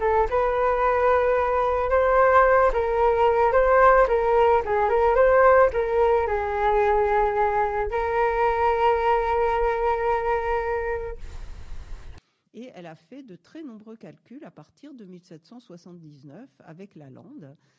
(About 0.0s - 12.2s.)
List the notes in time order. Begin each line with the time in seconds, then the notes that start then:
0.00 A4
0.30 B4
1.89 C5
2.72 A#4
3.52 C5
4.08 A#4
4.65 G#4
4.89 A#4
5.15 C5
5.73 A#4
6.27 G#4
7.90 A#4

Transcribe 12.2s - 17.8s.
et elle a fait de très nombreux calculs à partir de 1779 avec la lande,